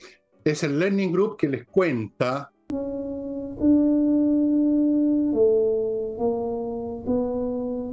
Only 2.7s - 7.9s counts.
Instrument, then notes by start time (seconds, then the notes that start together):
tuba
2.70 C#4
3.60 D4
5.32 A3
6.18 A#3
7.06 B3